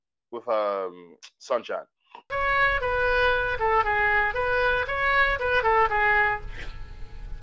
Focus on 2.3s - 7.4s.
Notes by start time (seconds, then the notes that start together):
2.30 C#5
2.80 B4
3.59 A4
3.84 G#4
4.34 B4
4.87 C#5
5.39 B4
5.62 A4
5.89 G#4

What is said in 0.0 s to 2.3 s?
With um Sunshine.